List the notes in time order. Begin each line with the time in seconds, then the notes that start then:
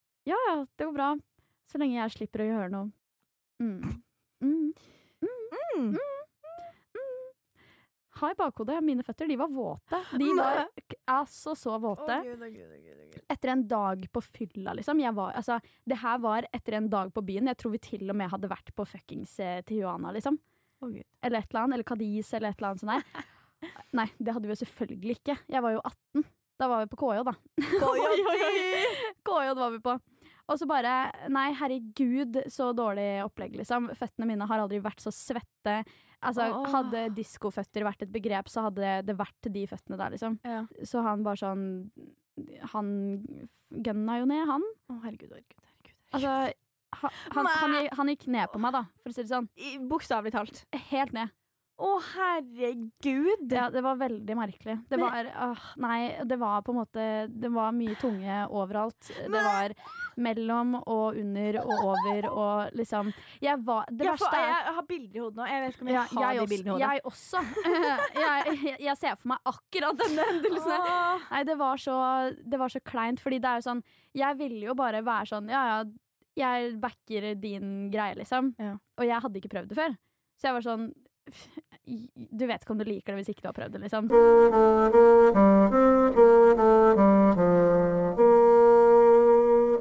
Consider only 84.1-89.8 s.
84.10 A#3
84.50 A3
84.91 A#3
85.33 G3
85.70 C4
86.15 A#3
86.56 A3
86.95 G3
87.35 F3
88.16 A#3